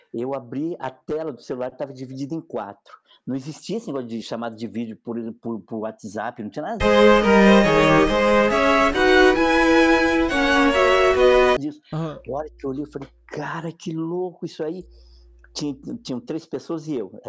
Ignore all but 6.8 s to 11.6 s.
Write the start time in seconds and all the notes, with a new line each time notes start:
6.80 G#3 G#4 C5 D#5
7.22 G3 A#4
7.45 C5
7.63 D#3 G#4 C#5
7.88 G4
8.08 G#3 G#4 C5
8.50 C#4 C#5 E5
8.93 D#4 F#4 B4 F#5
9.35 E4 G#5
10.28 A#3 C#4 C#5 F#5
10.74 F#4 E5
11.15 B3 B4 D#5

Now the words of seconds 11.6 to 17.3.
disso. Uhum. A hora que eu olhei, eu falei, cara, que louco isso aí tinha, tinham três pessoas e eu,